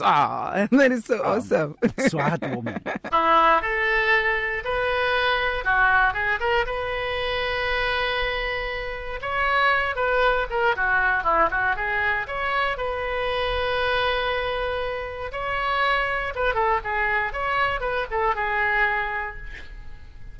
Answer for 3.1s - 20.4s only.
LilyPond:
\new Staff \with { instrumentName = "oboe" } { \time 4/4 \tempo 4 = 118 e'4 a'2 b'4~ | b'4 fis'4 gis'8 ais'8 b'4~ | b'1 | cis''4. b'4 ais'8 fis'4 |
e'8 fis'8 gis'4 cis''4 b'4~ | b'1 | cis''2 b'8 a'8 gis'4 | cis''4 b'8 a'8 gis'2 | }